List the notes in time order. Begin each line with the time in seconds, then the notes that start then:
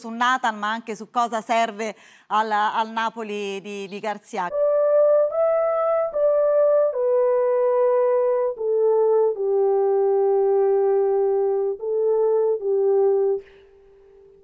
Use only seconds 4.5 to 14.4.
4.50 D5
5.31 E5
6.13 D5
6.93 B4
8.57 A4
9.35 G4
11.79 A4
12.60 G4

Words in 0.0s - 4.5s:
su Nathan ma anche su cosa serve al, al Napoli di, di, Garzia.